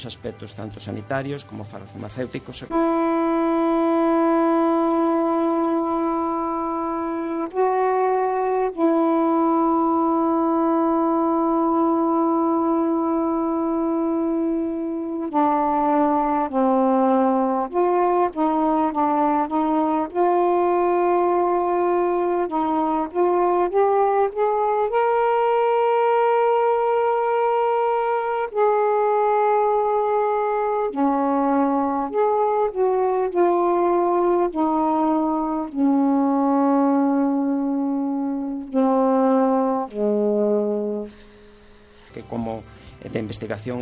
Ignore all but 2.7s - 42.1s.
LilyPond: \new Staff \with { instrumentName = "saxophone" } { \time 4/4 \tempo 4 = 50 e'1 | fis'4 e'2.~ | e'2~ e'8 d'4 c'8~ | c'8 f'8 dis'8 d'8 dis'8 f'4.~ |
f'8 dis'8 f'8 g'8 gis'8 ais'4.~ | ais'4. gis'2 cis'8~ | cis'8 gis'8 fis'8 f'4 dis'4 cis'8~ | cis'2 c'4 gis4 | }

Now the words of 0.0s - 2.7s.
os aspectos tanto sanitarios como farmacéuticos